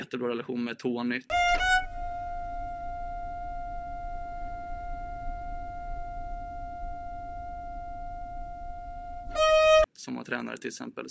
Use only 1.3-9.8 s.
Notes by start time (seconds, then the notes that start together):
1.30 F5
1.59 F#5
1.85 F5
9.35 D#5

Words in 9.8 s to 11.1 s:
som var tränare till exempel.